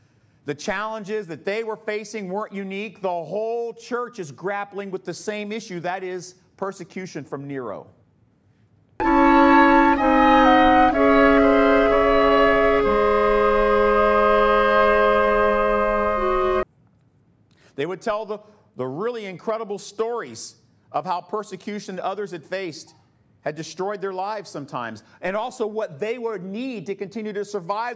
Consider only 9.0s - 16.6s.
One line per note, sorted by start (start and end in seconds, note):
9.00 9.99 C#4
9.00 9.96 E4
9.00 9.96 C#5
9.00 9.95 A5
9.96 10.90 C4
9.96 10.93 D#4
9.96 10.92 D#5
9.96 10.44 G#5
10.44 10.91 F#5
10.90 11.85 C#4
10.90 16.16 G#4
10.90 11.40 C#5
10.90 12.82 E5
11.42 11.89 C5
11.89 12.84 C#3
11.89 12.83 C#5
12.83 16.63 G#3
12.83 16.63 C5
12.83 16.63 D#5
16.16 16.63 F#4